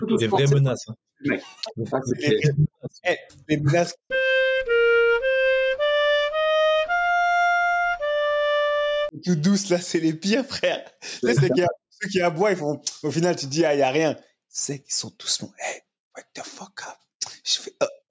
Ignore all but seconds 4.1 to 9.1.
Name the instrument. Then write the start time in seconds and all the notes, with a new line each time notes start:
clarinet
4.10 C5
4.66 A#4
5.21 C5
5.78 D5
6.31 D#5
6.87 F5
7.99 D5